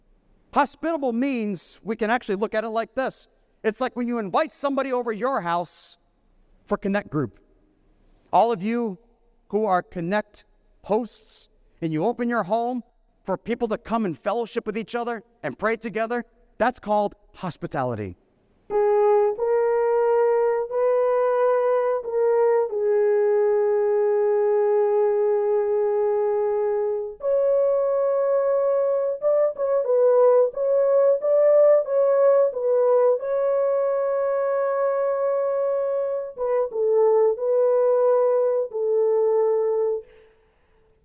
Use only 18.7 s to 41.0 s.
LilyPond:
\new Staff \with { instrumentName = "horn" } { \time 4/4 \tempo 4 = 90 gis'4 ais'2 b'4~ | b'4 ais'4 gis'2~ | gis'1~ | gis'8. cis''2. d''16~ |
d''16 cis''8 b'4 cis''4 d''4 cis''16~ | cis''8. b'4 cis''2~ cis''16~ | cis''2~ cis''8 b'8 a'4 | b'2 a'2 | }